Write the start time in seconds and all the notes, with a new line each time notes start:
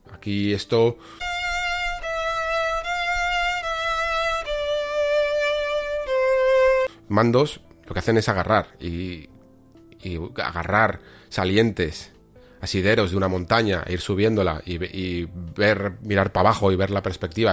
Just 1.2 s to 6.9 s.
1.20 F5
2.02 E5
2.83 F5
3.63 E5
4.45 D5
6.06 C5